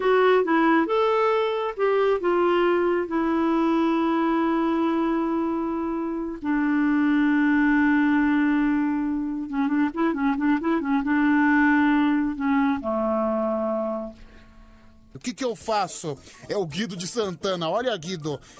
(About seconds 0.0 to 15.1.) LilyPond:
\new Staff \with { instrumentName = "clarinet" } { \time 4/4 \tempo 4 = 136 fis'4 e'4 a'2 | g'4 f'2 e'4~ | e'1~ | e'2~ e'8 d'4.~ |
d'1~ | d'4. cis'8 d'8 e'8 cis'8 d'8 | e'8 cis'8 d'2. | cis'4 a2. | }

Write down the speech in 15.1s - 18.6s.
O que que eu faço? É o Guido de Santana. Olha, Guido,